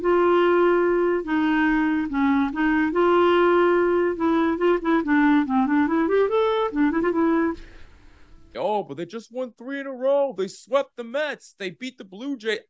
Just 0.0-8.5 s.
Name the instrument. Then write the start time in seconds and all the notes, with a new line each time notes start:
clarinet
0.00 F4
1.23 D#4
2.08 C#4
2.52 D#4
2.92 F4
4.16 E4
4.57 F4
4.81 E4
5.03 D4
5.45 C4
5.66 D4
5.87 E4
6.08 G4
6.29 A4
6.71 D4
6.91 E4
7.01 F4
7.11 E4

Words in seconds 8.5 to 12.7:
Oh, but they just won three in a row. They swept the Mets. They beat the Blue Jay.